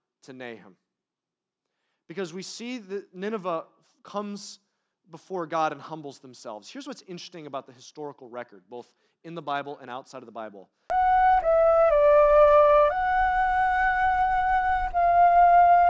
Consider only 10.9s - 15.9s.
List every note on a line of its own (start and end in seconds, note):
10.90 11.40 F#5
11.41 11.90 E5
11.90 12.90 D5
12.90 14.90 F#5
14.92 15.90 F5